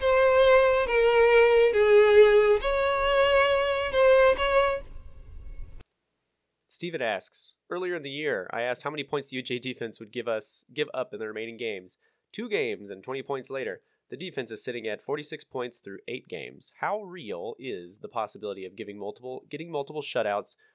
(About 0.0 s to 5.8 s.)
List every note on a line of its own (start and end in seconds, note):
0.00 0.86 C5
0.86 1.72 A#4
1.72 2.60 G#4
2.61 3.91 C#5
3.91 4.35 C5
4.37 4.81 C#5